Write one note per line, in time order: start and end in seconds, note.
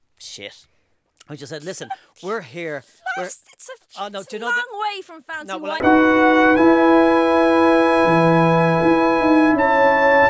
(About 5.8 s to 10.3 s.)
5.80 6.57 D#4
5.80 6.56 F#4
5.80 9.55 B4
5.80 6.56 F#5
6.56 10.30 E4
6.56 8.04 E4
6.56 9.56 G#5
8.04 8.79 E3
8.82 9.19 E4
9.19 9.52 D#4
9.52 10.27 C#4
9.52 10.30 C#5
9.52 10.30 A5